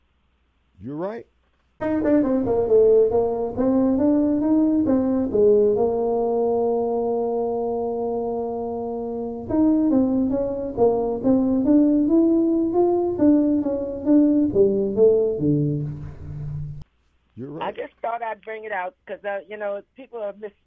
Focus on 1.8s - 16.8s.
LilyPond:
\new Staff \with { instrumentName = "tuba" } { \time 4/4 \tempo 4 = 137 dis'8 d'8 c'8 ais8 a4 ais4 | c'4 d'4 dis'4 c'4 | gis4 ais2.~ | ais1~ |
ais4. dis'4 c'4 cis'8~ | cis'8 ais4 c'4 d'4 e'8~ | e'4 f'4 d'4 cis'4 | d'4 g4 a4 d4 | }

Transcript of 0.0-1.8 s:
You're right.